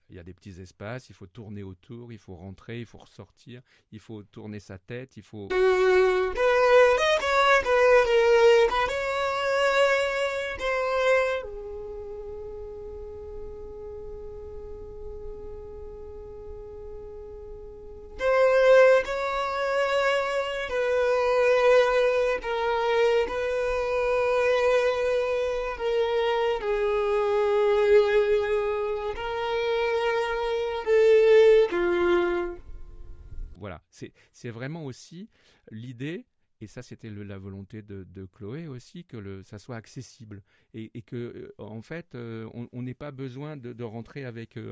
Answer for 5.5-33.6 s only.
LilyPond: \new Staff \with { instrumentName = "violin" } { \time 4/4 \tempo 4 = 71 fis'4 b'8. dis''16 cis''8 b'8 ais'8. b'16 | cis''2 c''4 gis'4~ | gis'1~ | gis'2. c''4 |
cis''2 b'2 | ais'4 b'2. | ais'4 gis'2. | ais'2 a'4 f'4 | }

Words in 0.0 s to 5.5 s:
Il y a des petits espaces, il faut tourner autour, il faut rentrer, il faut ressortir, il faut tourner sa tête, il faut.